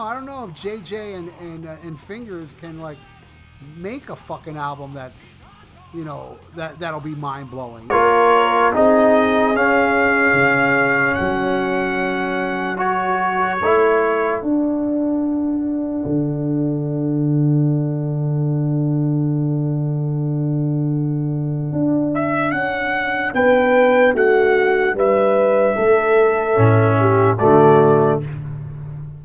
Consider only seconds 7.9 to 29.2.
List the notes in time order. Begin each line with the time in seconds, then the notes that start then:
7.90 A#3 F4 A#4 C#5
8.72 C4 D#4 G#4 D#5
9.54 C#4 F5
10.32 C#3
11.14 F#3 A4 F#5
12.76 F#4 C#5
13.61 A3 E4
14.39 D4 F#5
16.04 D3
21.72 D4
22.14 E5
22.51 C#4 F#5
23.33 B3 B4 G5
24.13 A3 F#4 F#5
24.94 G3 B4 E5
25.76 A3 A4
26.55 A2 C#4
26.99 G4
27.38 D3 A3 F#4 D5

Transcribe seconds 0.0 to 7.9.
I don't know if JJ and and, uh, and Fingers can like make a fucking album that's you know that that'll be mind blowing.